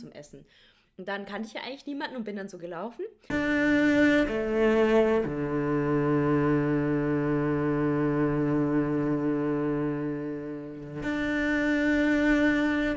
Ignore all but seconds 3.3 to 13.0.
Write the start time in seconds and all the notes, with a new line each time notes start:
3.30 D4
4.27 A3
5.25 D3
11.02 D4